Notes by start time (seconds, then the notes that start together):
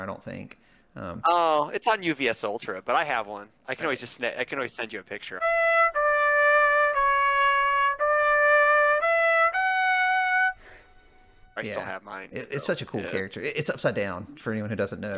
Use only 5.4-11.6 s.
5.40 E5
5.94 D5
6.94 C#5
7.99 D5
9.01 E5
9.53 F#5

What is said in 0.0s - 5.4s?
I don't think. Um, Oh, it's on UVS Ultra, but I have one. I can always just I can always send you a picture.